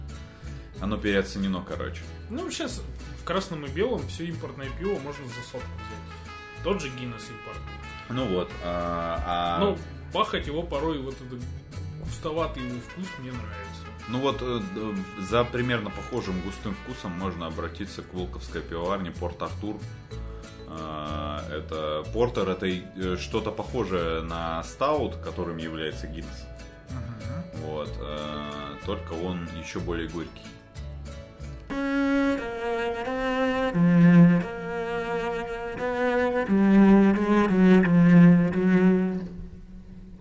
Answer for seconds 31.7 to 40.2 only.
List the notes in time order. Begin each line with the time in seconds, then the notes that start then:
31.70 C#4
32.38 A#3
33.05 C4
33.73 F3
34.41 A#3
35.78 B3
36.48 G3
37.14 G#3
37.49 F#3
37.83 F3
38.51 F#3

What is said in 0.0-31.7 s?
Оно переоценено, короче. Ну, сейчас в красном и белом все импортное пиво можно за сотку взять. Тот же Гиннес импортный. Ну вот, а, а- Но бахать его порой, вот этот густоватый его вкус мне нравится. Ну вот э, за примерно похожим густым вкусом можно обратиться к Волковской пивоварне Порт Артур. А, Это портер, это э, что-то похожее на стаут, которым является Гиннес. Вот, э, только он еще более горький.